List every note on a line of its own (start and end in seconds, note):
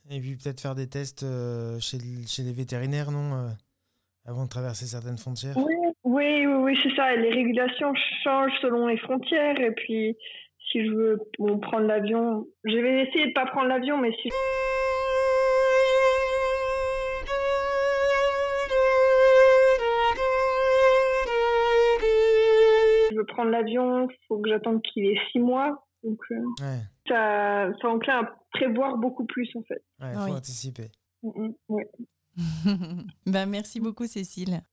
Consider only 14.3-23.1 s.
14.30 17.23 C5
17.26 18.69 C#5
18.69 19.78 C5
19.78 20.15 A#4
20.16 21.26 C5
21.26 21.99 A#4
22.00 23.10 A4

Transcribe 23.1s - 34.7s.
je veux prendre l'avion, il faut que j'attende qu'il ait six mois. Donc, euh, Ouais, ça, ça enclin à prévoir beaucoup plus, en fait. ouais, Ah faut oui. anticiper. Ben, merci beaucoup, Cécile.